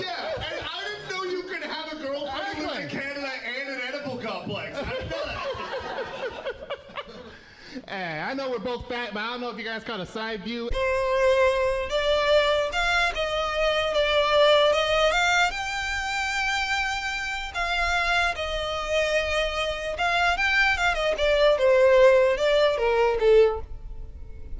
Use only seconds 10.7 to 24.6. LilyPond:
\new Staff \with { instrumentName = "violin" } { \time 4/4 \tempo 4 = 149 c''2. d''4~ | d''4 f''4 dis''2 | d''2 dis''4 f''4 | g''1~ |
g''4 f''2 dis''4~ | dis''2. f''4 | g''4 f''8 dis''8 d''4 c''4~ | c''4 d''4 ais'4 a'4 | }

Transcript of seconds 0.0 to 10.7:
Yeah, and I didn't know you could have a girlfriend in Canada and an edible complex. I didn't know that. Hey, I know we're both fat, but I don't know if you guys caught a side view.